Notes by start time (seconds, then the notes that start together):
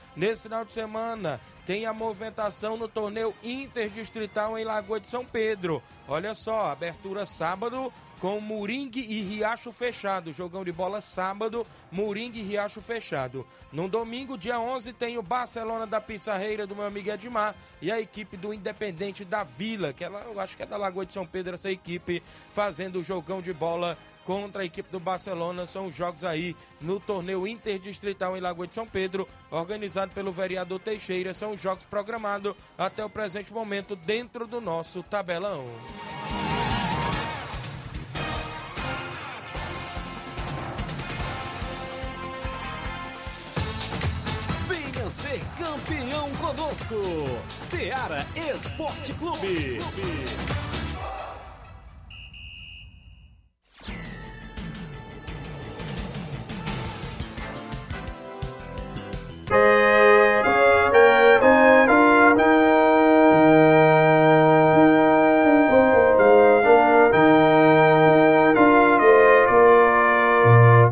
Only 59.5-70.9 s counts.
59.50 G#3 G#4 C5 D#5
60.43 C#4 C#5 F5
60.91 A#3 A#4 G5
61.40 C4 D#4 C5 G#5
61.86 D4 F4 A#4 F5
62.35 D#4 G5
63.31 D#3
64.73 D#4
65.43 D4
65.68 C4 C5
65.93 A#3
66.17 G#3 F5
66.63 A#3 D4 A#4
67.11 D#3 D#4 G5
68.06 D#4
68.54 D4 F4 F5
68.98 A3 C5 D#5
69.46 A#3 A#4 D5
70.44 A#2